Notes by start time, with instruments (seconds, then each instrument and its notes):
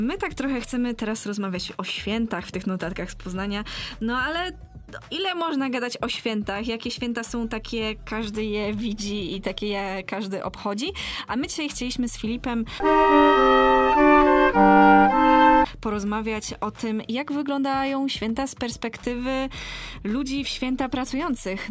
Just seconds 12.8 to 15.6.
12.80 bassoon D#4, clarinet G4, oboe D#5, flute A#5
13.08 bassoon D4
13.35 bassoon C4, flute A5
13.94 bassoon D4, clarinet F#4, oboe D5
14.25 oboe C5
14.52 bassoon G3, clarinet D4, oboe A#4, flute G5
15.08 bassoon C4, clarinet D#4, oboe C5, flute A5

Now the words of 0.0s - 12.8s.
my tak trochę chcemy teraz rozmawiać o świętach w tych notatkach z Poznania, no ale ile można gadać o świętach? Jakie święta są takie, każdy je widzi i takie je każdy obchodzi? A my dzisiaj chcieliśmy z Filipem